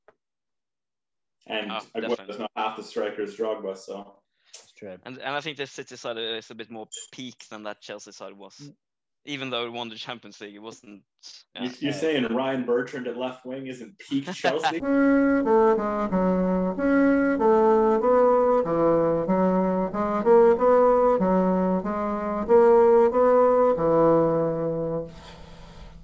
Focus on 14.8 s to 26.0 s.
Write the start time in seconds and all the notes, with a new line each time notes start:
14.80 C#4
15.44 A3
15.76 G#3
16.10 F#3
16.77 C#4
17.38 A3
18.00 B3
18.64 E3
19.26 F#3
19.92 G#3
20.23 A#3
20.58 B3
21.19 F#3
21.83 G#3
22.47 A#3
23.11 B3
23.76 E3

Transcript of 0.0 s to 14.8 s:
And Oh, Aguero's not half the striker as Drogba, so That's true. And and I think the City side is a bit more peak than that Chelsea side was. Mm. Even though it won the Champions League, it wasn't. Yeah. you, you're saying Ryan Bertrand at left wing isn't peak Chelsea?